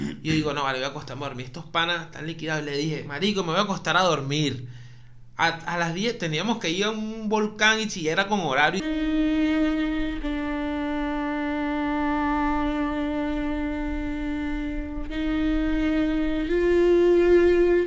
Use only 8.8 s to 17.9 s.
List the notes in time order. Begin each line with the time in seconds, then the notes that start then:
8.80 D#4
10.22 D4
15.09 D#4
16.49 F4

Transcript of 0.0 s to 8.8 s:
Y yo digo, no, vale, voy a acostarme a dormir. Estos panas están liquidados. Y le dije, marico, me voy a acostar a dormir. A, a las 10 teníamos que ir a un volcán y si era con horario